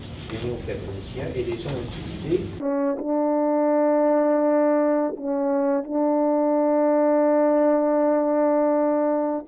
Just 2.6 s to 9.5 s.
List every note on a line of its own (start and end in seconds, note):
2.60 2.96 C#4
2.98 5.15 D4
5.16 5.84 C#4
5.84 9.45 D4